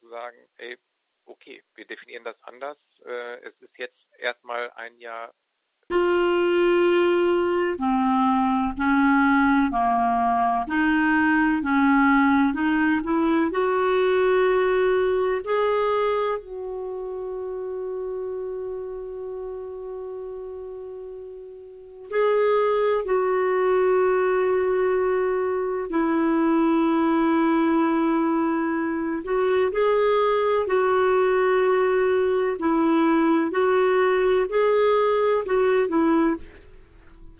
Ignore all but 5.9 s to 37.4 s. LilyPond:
\new Staff \with { instrumentName = "clarinet" } { \time 4/4 \tempo 4 = 63 f'2 c'4 cis'4 | ais4 dis'4 cis'4 dis'8 e'8 | fis'2 gis'4 fis'4~ | fis'1~ |
fis'4 gis'4 fis'2~ | fis'4 e'2.~ | e'8 fis'8 gis'4 fis'2 | e'4 fis'4 gis'4 fis'8 e'8 | }